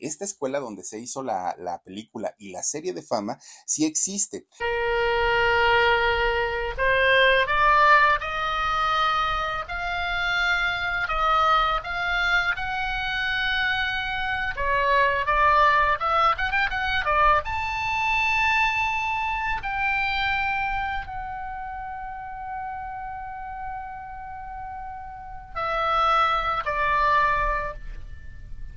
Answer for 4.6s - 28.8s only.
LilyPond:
\new Staff \with { instrumentName = "oboe" } { \time 4/4 \tempo 4 = 83 ais'2. c''4 | d''4 dis''2 f''4~ | f''4 dis''4 f''4 fis''4~ | fis''4.~ fis''16 cis''4 d''4 e''16~ |
e''16 fis''16 g''16 fis''8 d''8 a''2~ a''16~ | a''8. g''2 fis''4~ fis''16~ | fis''1~ | fis''4 e''4. d''4. | }